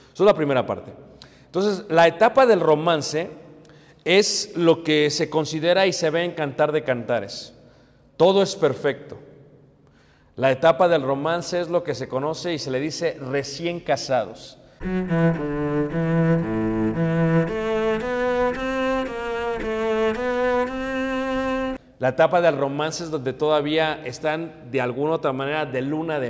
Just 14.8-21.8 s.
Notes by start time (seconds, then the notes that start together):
14.83 F#3
15.08 E3
15.37 D3
15.92 E3
16.42 A2
16.94 E3
17.48 A3
18.00 B3
18.55 C4
19.06 A#3
19.62 A3
20.15 B3
20.67 C4